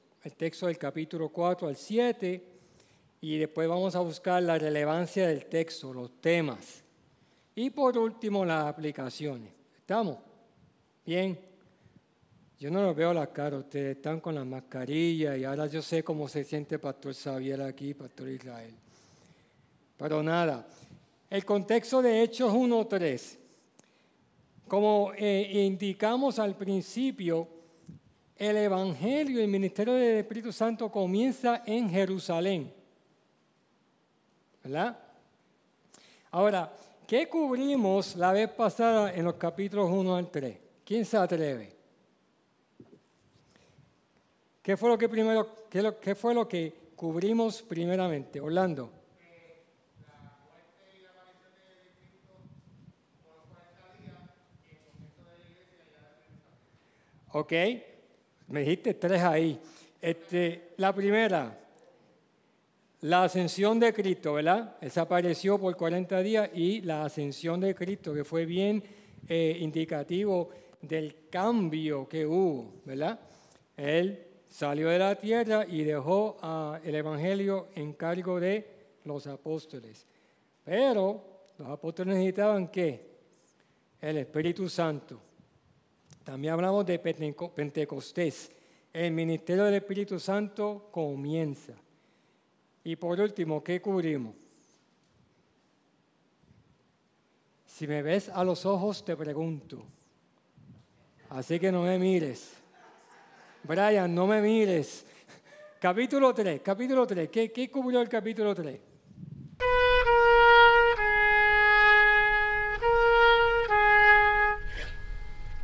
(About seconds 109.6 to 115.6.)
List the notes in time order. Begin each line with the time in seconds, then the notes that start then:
109.60 B4
110.05 A#4
110.96 G#4
112.81 A#4
113.68 G#4